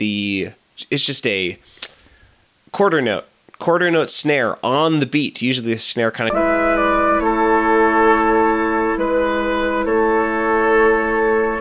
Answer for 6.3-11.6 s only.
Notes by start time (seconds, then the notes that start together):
6.30 G#3 E4 B4 E5
6.76 D5
7.19 A3 A4 C#5
8.97 G#3 B4
9.85 A3 A4 C#5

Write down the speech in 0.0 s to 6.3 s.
the. It's just a quarter note, quarter note snare on the beat. Usually the snare kind